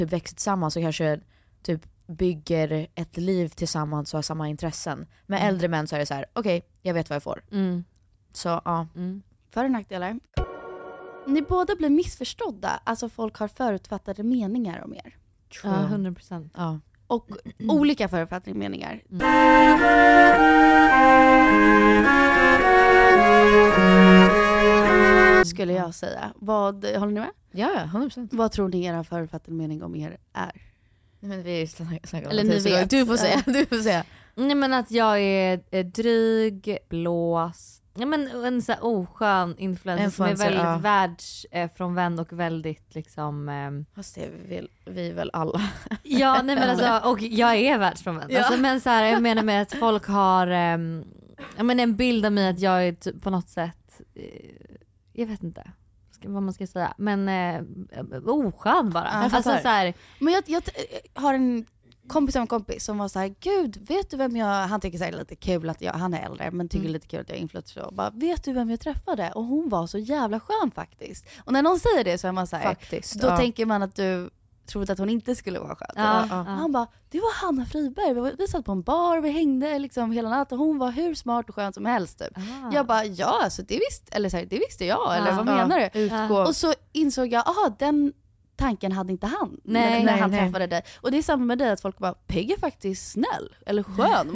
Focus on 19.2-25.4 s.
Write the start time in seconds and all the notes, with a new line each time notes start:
19.20 C4 D#4 C5 A5
19.76 D4 F4 A#4 F5
20.35 D#4 G5
20.90 C4 C5
21.45 G#3 G#5
22.03 C#4 F4 C#5
22.35 C4
22.61 A#3 F#4 F#5
23.14 G#3 G#4 F5
23.48 D#5
23.71 F#3 A#4
24.28 G#3 G#4
24.86 F#4 C5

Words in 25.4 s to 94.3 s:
skulle jag säga. Vad, håller ni med? Ja, ja, 100%. Vad tror ni era förutfattade mening om er är? Men vi snackar om Eller ni vet. Du får säga, du får säga. Nej men att jag är, dryg, blåst, ja, men en så här oskön influencer som är väldigt ja. världsfrånvänd och väldigt liksom ehm, Fast det vill vi väl alla. Ja nej men alltså, och jag är världsfrånvänd. Ja. Alltså, men så här, jag menar med att folk har jag menar, en bild av mig att jag är typ på något sätt, eh, jag vet inte vad man ska säga, men eh, oskön bara. Ja, alltså så här, Men jag, jag har en kompis av en kompis som var så här, gud vet du vem jag, han tycker så här lite kul att jag, han är äldre men tycker Mm. lite kul att jag är influencer och bara, vet du vem jag träffade? Och hon var så jävla skön faktiskt. Och när någon säger det så är man så här, Faktiskt. då ja. tänker man att du trodde att hon inte skulle vara skön. Ja, ja. Han bara, det var Hanna Friberg, vi, vi satt på en bar, vi hängde liksom hela natten, hon var hur smart och skön som helst typ. Ah. Jag bara, ja alltså det visste, eller så här, det visste jag, eller Ja. vad menar du? Utgå. Och så insåg jag, aha den tanken hade inte han Nej, när, när nej, han nej. träffade dig. Och det är samma med dig, att folk bara, Peg är faktiskt snäll eller skön.